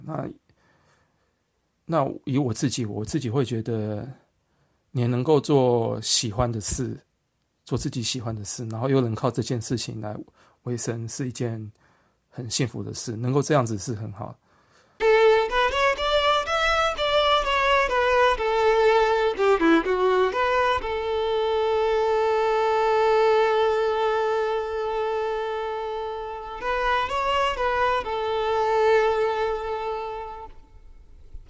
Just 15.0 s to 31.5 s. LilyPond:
\new Staff \with { instrumentName = "violin" } { \time 4/4 \tempo 4 = 124 a'4 b'8 cis''8 d''4 e''4 | d''4 cis''4 b'4 a'4~ | a'4 g'8 e'8 fis'4 b'4 | a'1~ |
a'1~ | a'1 | b'4 cis''4 b'4 a'4~ | a'1 | }